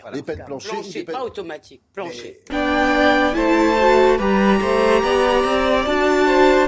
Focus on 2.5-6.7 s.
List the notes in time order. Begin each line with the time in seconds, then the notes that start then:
2.50 B3 D4 D5 G5
3.33 A3 E4 C5 A5
3.79 F#4
4.17 G3 G4 B4 A#5
4.60 A3 C5
5.02 B3 D5
5.44 C4
5.85 D4 F#4 A5
6.26 C5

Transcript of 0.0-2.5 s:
les peines planchées. Plancher, pas automatique. Plancher.